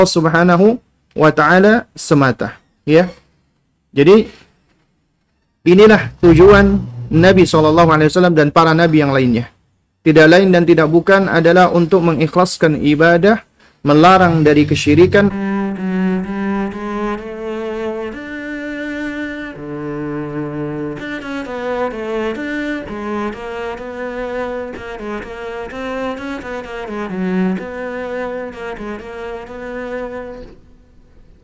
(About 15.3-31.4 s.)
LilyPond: \new Staff \with { instrumentName = "cello" } { \time 4/4 \tempo 4 = 127 g4 fis4 g4 gis4 | a2 d'2~ | d'4 d2. | d'8 cis'8 b4 a4 d'4 |
gis4 ais4 b2 | ais8 gis8 ais4 c'4 cis'8 b8 | ais8 gis8 fis4 b2 | ais8 gis8 ais4 b2 | }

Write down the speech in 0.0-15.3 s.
Subhanahu wa taala semata ya. Jadi inilah tujuan Nabi SAW dan para nabi yang lainnya tidak lain dan tidak bukan adalah untuk mengikhlaskan ibadah, melarang dari kesyirikan